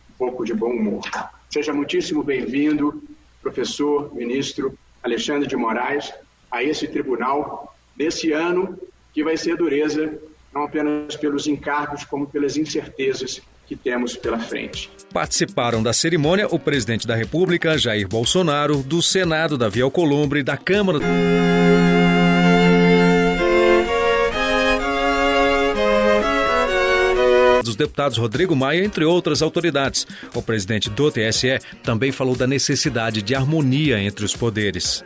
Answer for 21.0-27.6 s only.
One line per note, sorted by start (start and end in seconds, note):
21.00 23.38 F3
21.00 23.39 C4
21.00 22.42 G#4
21.00 24.31 F5
22.42 23.36 A4
23.36 23.85 A3
23.36 23.86 F4
23.36 23.83 C5
23.85 24.32 A#3
23.85 24.31 A#4
23.85 24.30 C#5
24.30 24.80 C4
24.30 26.67 G#4
24.30 24.78 D#5
24.30 24.79 G#5
24.79 25.73 C#4
24.79 25.74 C#5
24.79 25.73 F5
25.73 26.20 G#3
25.73 26.21 C5
25.73 26.21 D#5
26.21 26.45 C#4
26.21 27.15 C#5
26.21 26.67 E5
26.46 26.69 B3
26.67 27.16 A#3
26.67 27.61 F#4
26.67 27.14 F#5
27.15 27.61 B3
27.15 27.61 B4
27.15 27.61 D#5